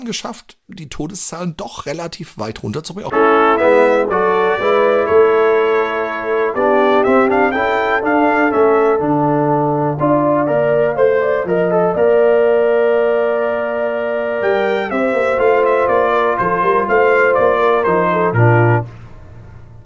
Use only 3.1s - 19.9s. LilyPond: <<
  \new Staff \with { instrumentName = "trumpet" } { \time 4/4 \tempo 4 = 122 a'4 e''4 d''2 | cis''2. d''4 | e''8 f''8 g''4 f''4 e''4 | f''1~ |
f''1~ | f''2. g''4 | e''4 f''8 e''8 d''4 c''4 | f''4 d''4 c''4 ais'4 | }
  \new Staff \with { instrumentName = "horn" } { \time 4/4 e'2 a'4 b'4 | a'2. g'4~ | g'4 a'2.~ | a'2 d''2 |
c''8 d''8 dis''4 d''2~ | d''1 | c''2~ c''8 ais'8 a'8 ais'8 | c''4. ais'4 a'8 f'4 | }
  \new Staff \with { instrumentName = "trombone" } { \time 4/4 cis'4 b4 fis'4 e'4~ | e'2. d'4 | c'8 d'8 e'4 d'4 cis'4 | d'2 f'4 ais'4 |
c''4 ais'8 a'8 ais'2~ | ais'1 | g'4 f'2.~ | f'2 dis'4 d'4 | }
  \new Staff \with { instrumentName = "tuba" } { \time 4/4 a4 gis4 fis4 gis4 | a2. b4 | c'4 cis'4 d'4 a4 | d2 d'4 ais4 |
a4 f4 ais2~ | ais2. g4 | c'8 ais8 a4 ais4 f8 g8 | a4 ais4 f4 ais,4 | }
>>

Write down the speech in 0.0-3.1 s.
geschafft, die Todeszahlen doch relativ weit runterzubringen,